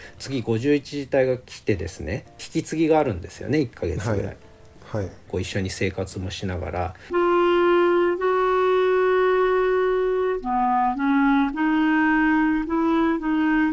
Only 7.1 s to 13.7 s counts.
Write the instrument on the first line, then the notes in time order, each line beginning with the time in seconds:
clarinet
7.10 F4
8.17 F#4
10.40 B3
10.94 C#4
11.53 D#4
12.66 E4
13.19 D#4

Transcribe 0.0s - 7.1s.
次51次隊が来てですね引き継ぎがあるんですよね1ヶ月ぐらい。はい。はい。こう一緒に生活もしながら、